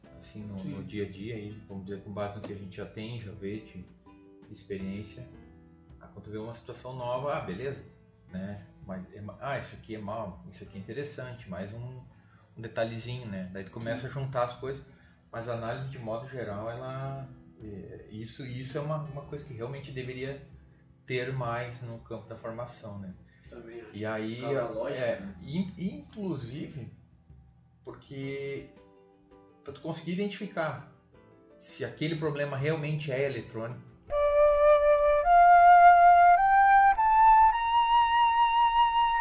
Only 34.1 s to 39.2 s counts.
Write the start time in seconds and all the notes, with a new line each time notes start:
34.10 D5
35.23 F5
36.36 G5
36.96 A5
37.52 A#5